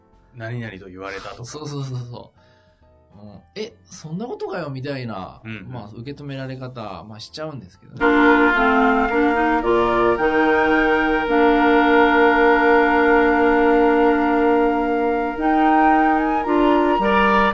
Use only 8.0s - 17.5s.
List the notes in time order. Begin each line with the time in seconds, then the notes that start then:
8.00 A#3 D4 F4 A#4
8.54 A3 C4 F5
9.09 A#3 D4 A#4
9.34 D#4
9.62 A#2 F4 D5
10.17 D#3 D#4 G5
11.26 A#3 D4 F5
15.37 D#4 G5
16.17 G#5
16.43 D4 F4 A#5
16.98 G3 A#4 D5